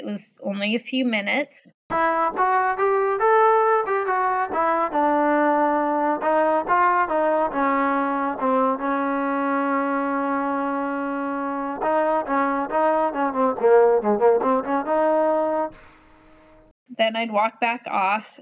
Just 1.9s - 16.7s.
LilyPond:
\new Staff \with { instrumentName = "trombone" } { \time 4/4 \tempo 4 = 139 e'4 fis'4 g'4 a'4~ | a'8 g'8 fis'4 e'4 d'4~ | d'2 dis'4 f'4 | dis'4 cis'2 c'4 |
cis'1~ | cis'2. dis'4 | cis'4 dis'4 cis'8 c'8 ais4 | gis8 ais8 c'8 cis'8 dis'2 | }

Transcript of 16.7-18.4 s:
Then I'd walk back off